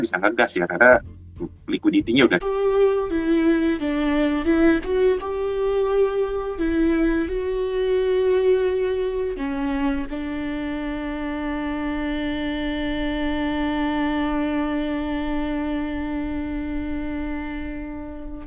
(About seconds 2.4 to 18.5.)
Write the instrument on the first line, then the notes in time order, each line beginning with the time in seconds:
viola
2.41 G4
3.10 E4
3.80 D4
4.45 E4
4.83 F#4
5.20 G4
6.58 E4
7.28 F#4
9.36 C#4
10.09 D4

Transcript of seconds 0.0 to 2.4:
bisa ngegas ya karena liquidity-nya udah